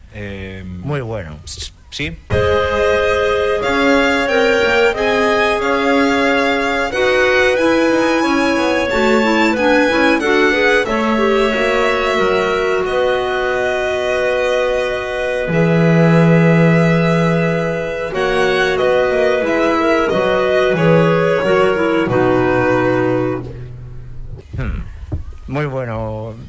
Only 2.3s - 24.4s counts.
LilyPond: <<
  \new Staff \with { instrumentName = "violin" } { \time 4/4 \tempo 4 = 91 dis''2 f''4 g''4 | gis''4 f''2 fis''4 | gis''2 a''4 gis''4 | fis''4 e''2. |
dis''1 | e''1 | fis''4 dis''4 e''4 dis''4 | cis''2 b'2 | }
  \new Staff \with { instrumentName = "clarinet" } { \time 4/4 c''2 cis''2 | dis''4 cis''2 b'4~ | b'4 cis''2 b'4 | a'8 b'8 cis''2 ais'4 |
b'1~ | b'1 | cis''4 b'4. ais'8 b'4~ | b'4 ais'4 fis'2 | }
  \new Staff \with { instrumentName = "clarinet" } { \time 4/4 gis'2. ais'4 | gis'2. fis'4 | e'2 fis'8 e'8 d'8 e'8 | fis'8 gis'8 a'8 g'8 fis'2~ |
fis'1 | gis'1 | fis'2 e'4 fis'4 | gis'4 fis'8 e'8 dis'2 | }
  \new Staff \with { instrumentName = "double bass" } { \time 4/4 gis2 cis'4 c'8 ais8 | c'4 cis'2 dis'4 | e'8 dis'8 cis'8 b8 a4 b8 cis'8 | d'4 a4 ais4 fis4 |
b1 | e1 | ais4 b8 ais8 gis4 fis4 | e4 fis4 b,2 | }
>>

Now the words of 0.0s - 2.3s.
Eh, Muy bueno. ¿Sí?